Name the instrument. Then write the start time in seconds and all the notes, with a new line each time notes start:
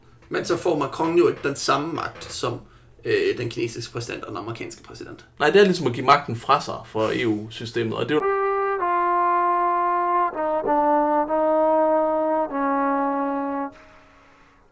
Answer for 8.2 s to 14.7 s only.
trombone
8.20 G4
8.80 F4
10.33 D#4
10.66 D4
11.27 D#4
12.49 C#4